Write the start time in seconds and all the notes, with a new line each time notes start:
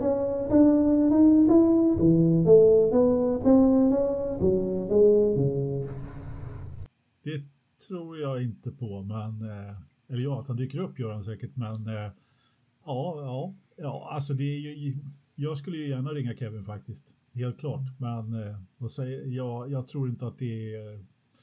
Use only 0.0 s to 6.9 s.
0.00 C#4
0.50 D4
1.10 D#4
1.48 E4
1.99 E3
2.45 A3
2.91 B3
3.44 C4
3.90 C#4
4.40 F#3
4.89 G#3
5.35 C#3